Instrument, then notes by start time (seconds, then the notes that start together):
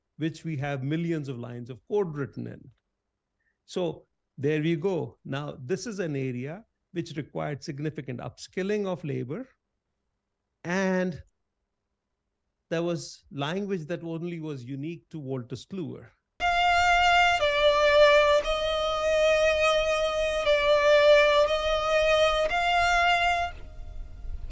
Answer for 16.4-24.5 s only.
violin
16.40 F5
17.39 D5
18.44 D#5
20.45 D5
21.47 D#5
22.49 F5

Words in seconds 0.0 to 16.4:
which we have millions of lines of code written in. So there we go. Now, this is an area which required significant upskilling of labor. And there was language that only was unique to Walter Kluwer.